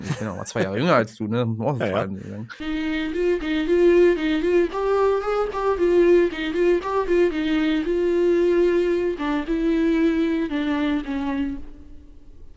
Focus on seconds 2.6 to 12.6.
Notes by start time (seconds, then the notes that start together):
2.60 D#4
3.13 F4
3.41 D#4
3.67 F4
4.16 D#4
4.42 F4
4.72 G4
5.21 G#4
5.52 G4
5.78 F4
6.31 D#4
6.53 F4
6.82 G4
7.07 F4
7.31 D#4
7.85 F4
9.18 D4
9.47 E4
10.49 D4
11.04 C#4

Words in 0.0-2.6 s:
Ich bin auch mal zwei Jahre jünger als du, ne? Muss so Ja, ja.